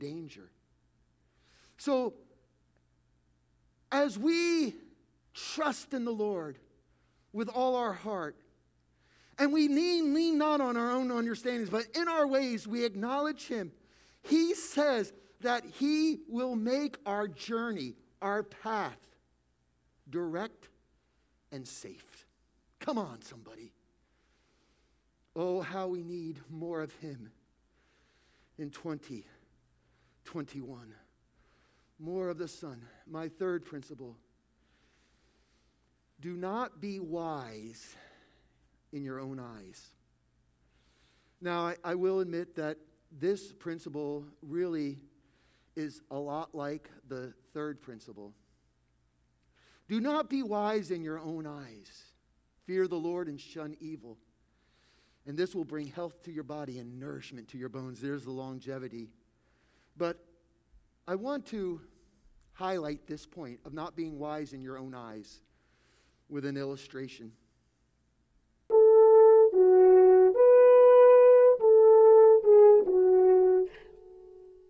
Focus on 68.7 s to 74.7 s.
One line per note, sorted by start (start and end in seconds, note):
68.70 69.52 A4
69.52 70.34 F#4
70.34 71.59 B4
71.60 72.43 A4
72.43 72.85 G#4
72.86 73.69 F#4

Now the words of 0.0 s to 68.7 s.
danger. So, as we trust in the Lord with all our heart. And we lean, lean not on our own understandings, but in our ways we acknowledge Him. He says that He will make our journey, our path, direct and safe. Come on, somebody. Oh, how we need more of Him in 2021. More of the Son. My third principle do not be wise in your own eyes. Now, I, I, will admit that this principle really is a lot like the third principle. Do not be wise in your own eyes. Fear the Lord and shun evil. And this will bring health to your body and nourishment to your bones. There's the longevity. But I want to highlight this point of not being wise in your own eyes with an illustration.